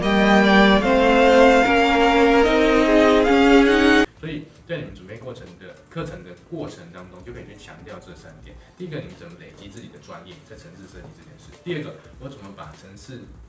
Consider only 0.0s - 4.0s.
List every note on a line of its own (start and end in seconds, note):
0.00 0.80 G3
0.00 0.81 A#3
0.00 0.43 D#5
0.00 0.81 G5
0.43 0.83 D5
0.80 1.61 A3
0.80 1.64 C4
0.80 1.63 C5
0.80 2.43 F5
1.63 2.45 A#3
1.63 2.44 C#4
1.63 2.85 A#4
2.43 3.26 C4
2.43 3.25 D#4
2.43 3.23 D#5
2.85 4.05 G#4
3.23 3.67 C#4
3.23 4.05 C#4
3.23 3.64 F5
3.66 4.05 D#4
3.66 4.05 F#5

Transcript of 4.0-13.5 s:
所以在你们准备过程的课程的过程当中，就可以去强调这三点。第一个，你们怎么累积自己的专业，在城市设计这件事；第二个，我怎么把城市